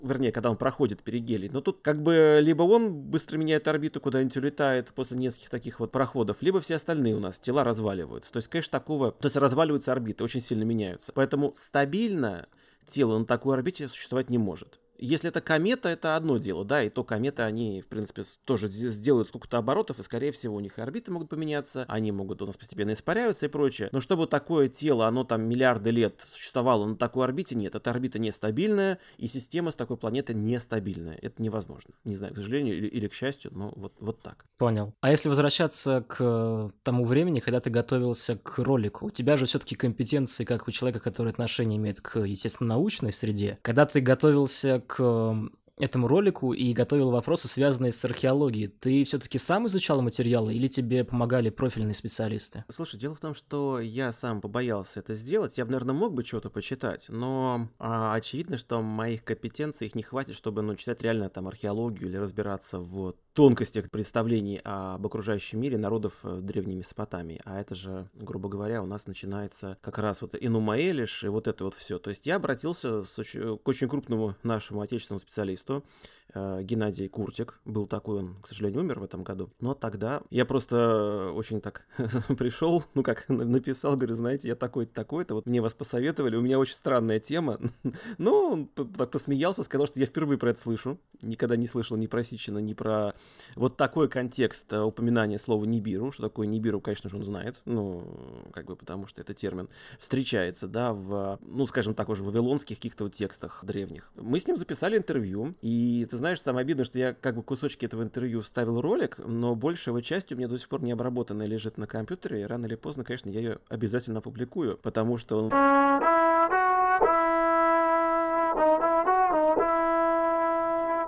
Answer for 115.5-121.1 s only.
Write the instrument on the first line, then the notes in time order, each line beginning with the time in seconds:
trombone
115.50 C#4
116.01 E4
116.50 F#4
117.03 E4
118.56 D#4
118.80 E4
119.06 F#4
119.31 D#4
119.58 E4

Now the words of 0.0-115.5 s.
вернее, когда он проходит перигелий, но тут как бы либо он быстро меняет орбиту, куда-нибудь улетает после нескольких таких вот проходов, либо все остальные у нас тела разваливаются. То есть, конечно, такого... То есть разваливаются орбиты, очень сильно меняются. Поэтому стабильно тело на такой орбите существовать не может. Если это комета, это одно дело, да, и то кометы, они, в принципе, тоже сделают сколько-то оборотов, и, скорее всего, у них и орбиты могут поменяться, они могут у нас постепенно испаряются и прочее. Но чтобы такое тело, оно там миллиарды лет существовало на такой орбите, нет, эта орбита нестабильная, и система с такой планеты нестабильная. Это невозможно. Не знаю, к сожалению или, или к счастью, но вот, вот так. Понял. А если возвращаться к тому времени, когда ты готовился к ролику, у тебя же все-таки компетенции, как у человека, который отношение имеет к, естественно, научной среде. Когда ты готовился к этому ролику и готовил вопросы, связанные с археологией. Ты все-таки сам изучал материалы или тебе помогали профильные специалисты? Слушай, дело в том, что я сам побоялся это сделать. Я бы, наверное, мог бы что-то почитать, но а, очевидно, что моих компетенций их не хватит, чтобы ну, читать реально там археологию или разбираться в тонкостях представлений об окружающем мире народов э, Древней Месопотамии. А это же, грубо говоря, у нас начинается как раз вот Инума Элиш и вот это вот все. То есть я обратился очень, к очень крупному нашему отечественному специалисту, что Э, Геннадий Куртик. Был такой, он, к сожалению, умер в этом году. Но тогда я просто очень так пришел, ну как, написал, говорю, знаете, я такой-то, такой-то, вот мне вас посоветовали, у меня очень странная тема. ну, так посмеялся, сказал, что я впервые про это слышу. Никогда не слышал ни про Сичина, ни про вот такой контекст э, упоминания слова Нибиру. Что такое Нибиру, конечно же, он знает. Ну, как бы потому что это термин встречается, да, в, ну, скажем так, уже в вавилонских каких-то вот текстах древних. Мы с ним записали интервью, и ты знаешь, самое обидное, что я как бы кусочки этого интервью вставил ролик, но большая его часть у меня до сих пор не обработанная лежит на компьютере, и рано или поздно, конечно, я ее обязательно опубликую, потому что он